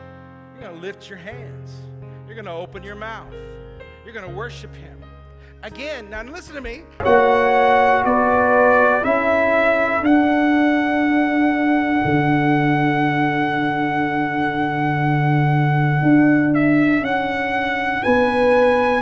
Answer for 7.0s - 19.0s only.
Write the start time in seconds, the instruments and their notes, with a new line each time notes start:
7.00 tuba A#3, trombone F#4, horn C#5, trumpet F#5
8.05 tuba B3, horn B4, trumpet D5
9.01 tuba C#4, trombone E4, horn A4, trumpet E5
10.01 tuba D4, trombone D4, trumpet F#5
12.04 tuba D3
16.02 tuba D4
16.54 trumpet E5
17.00 tuba C#4, trumpet F#5
18.03 tuba B3, horn B4, trumpet G#5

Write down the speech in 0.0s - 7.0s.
You're to lift your hands. You're to open your mouth. You're to worship Him. Again, now listen to me.